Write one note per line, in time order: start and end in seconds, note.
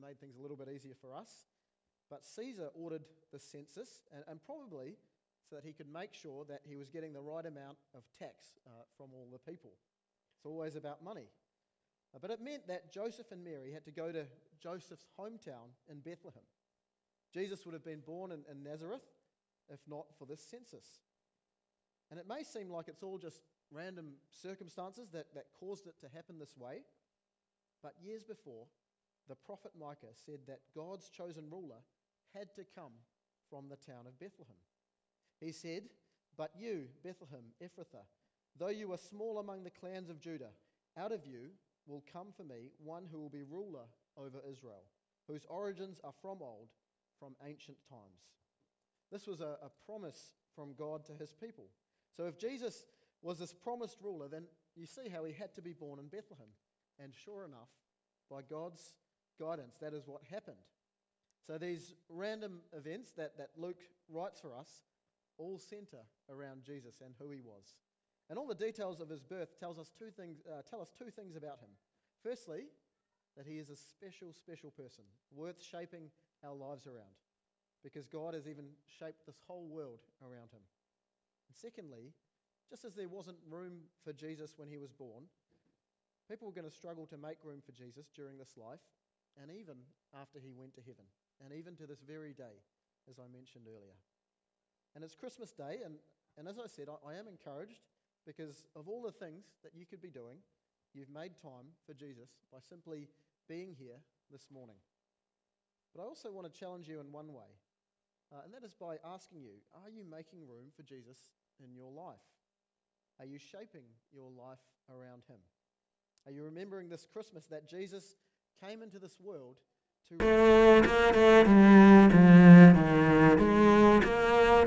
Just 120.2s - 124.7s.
120.20 120.84 A3
120.85 121.14 A#3
121.14 121.45 A3
121.45 122.09 G3
122.12 122.74 F3
122.74 123.38 D#3
123.38 124.02 G#3
124.03 124.67 A#3